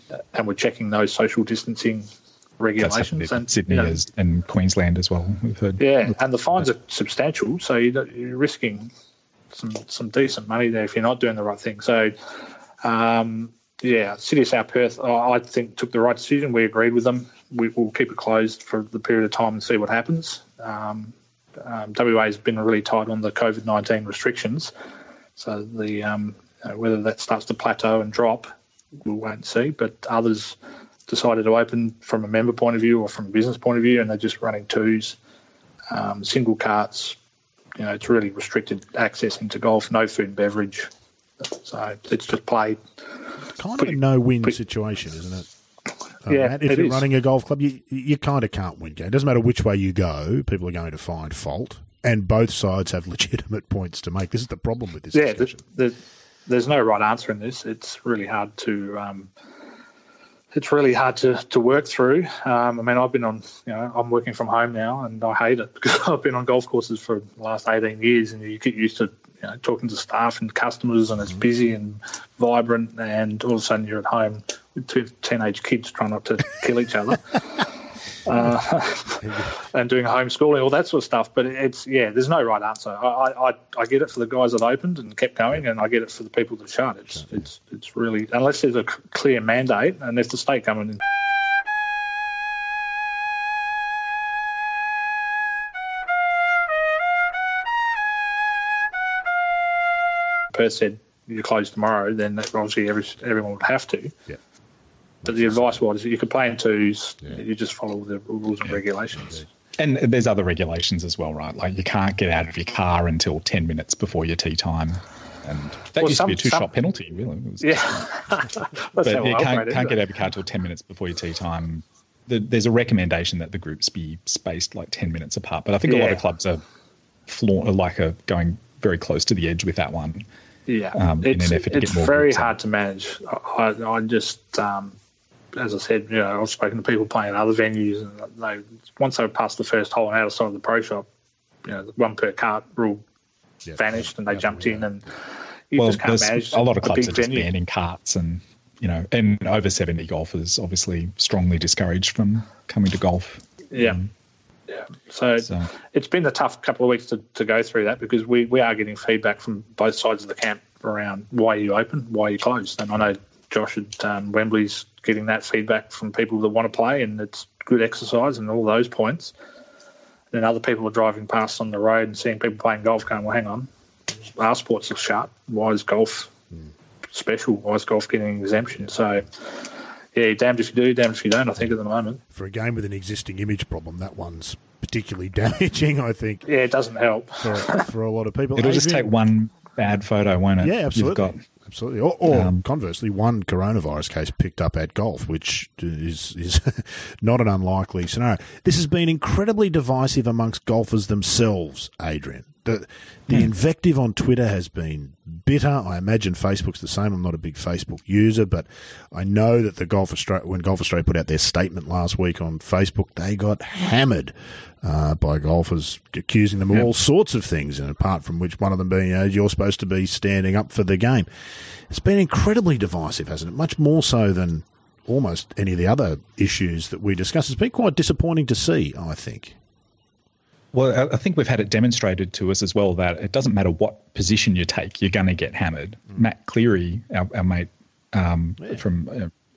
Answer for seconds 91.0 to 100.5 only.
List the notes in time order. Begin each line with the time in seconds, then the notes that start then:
91.00 G5
91.65 G#5
95.73 F#5
96.07 F5
96.68 D#5
96.99 F5
97.32 F#5
97.65 A#5
97.95 G#5
98.92 F#5
99.24 F5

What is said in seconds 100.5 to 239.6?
Perth said you're closed tomorrow, then obviously every, everyone would have to. Yeah. But the advice was you could play in twos. Yeah. You just follow the rules and yeah. regulations. And there's other regulations as well, right? Like you can't get out of your car until ten minutes before your tee time and that well, used some, to be a two-shot some, penalty, really. Was, yeah, but you can't, can't get out of your car till ten minutes before your tee time. The, there's a recommendation that the groups be spaced like ten minutes apart, but I think yeah. a lot of clubs are flaunt, like are going very close to the edge with that one. Yeah, um, it's, it's very hard to manage. I, I just um, as I said, you know, I've spoken to people playing at other venues, and they once they passed the first hole and outside of the pro shop, you know, the one per cart rule Yeah, vanished, and they yeah, jumped in, and you well, just can't manage a lot of clubs are just venue. banning carts and you know, and over seventy golfers obviously strongly discouraged from coming to golf. Yeah. Yeah. So, So- it's been a tough couple of weeks to, to go through that because we, we are getting feedback from both sides of the camp around why you open, why you closed. And I know Josh at um, Wembley's getting that feedback from people that want to play and it's good exercise and all those points. And then other people are driving past on the road and seeing people playing golf going, well, hang on, our sports are shut. Why is golf special? Why is golf getting an exemption? So, yeah, damned if you do, damned if you don't, I think, at the moment. For a game with an existing image problem, that one's particularly damaging, I think, Yeah, it doesn't help. for, for a lot of people. It'll just take one bad photo, won't it? Yeah, absolutely. Absolutely. Or, or Um, conversely, one coronavirus case picked up at golf, which is is not an unlikely scenario. This has been incredibly divisive amongst golfers themselves, Adrian. The, the Hmm. invective on Twitter has been bitter. I imagine Facebook's the same. I'm not a big Facebook user, but I know that the Golf Australia, when Golf Australia put out their statement last week on Facebook, they got hammered uh, by golfers, accusing them of Yep. all sorts of things, and apart from which one of them being, you know, you're supposed to be standing up for the game. It's been incredibly divisive, hasn't it? Much more so than almost any of the other issues that we discuss. It's been quite disappointing to see, I think. Well, I- think we've had it demonstrated to us as well that it doesn't matter what position you take, you're going to get hammered. Matt Cleary, our, our mate um, from